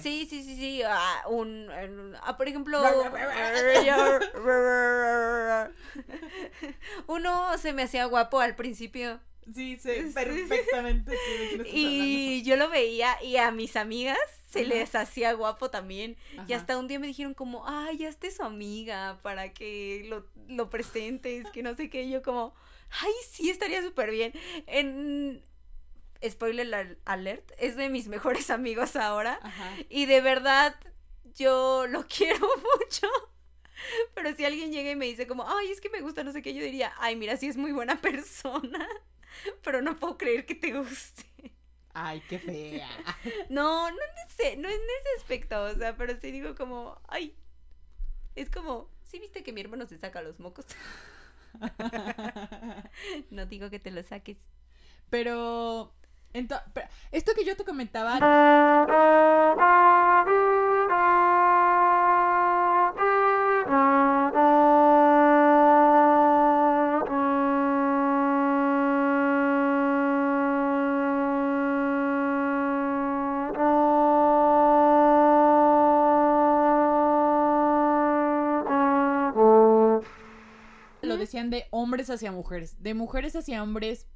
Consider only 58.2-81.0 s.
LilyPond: \new Staff \with { instrumentName = "trombone" } { \time 4/4 \tempo 4 = 88 d'4 dis'4 f'4 g'4 | f'2. g'4 | cis'4 d'2.~ | d'4 cis'2.~ |
cis'1~ | cis'2~ cis'8 d'4.~ | d'1~ | d'2 cis'4 a4 | }